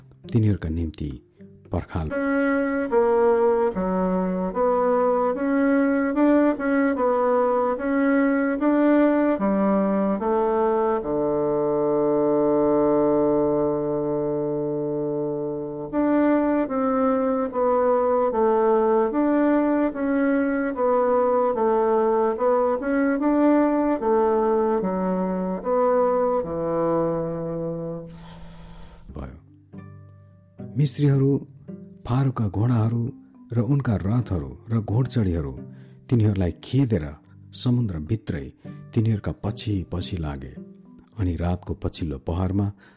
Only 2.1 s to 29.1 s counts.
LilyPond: \new Staff \with { instrumentName = "bassoon" } { \time 4/4 \tempo 4 = 74 cis'4 ais4 fis4 b4 | cis'4 d'8 cis'8 b4 cis'4 | d'4 g4 a4 d4~ | d1~ |
d4 d'4 c'4 b4 | a4 d'4 cis'4 b4 | a4 b8 cis'8 d'4 a4 | fis4 b4 e2 | }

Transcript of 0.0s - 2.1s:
तिनीहरूका निम्ति पर्खाल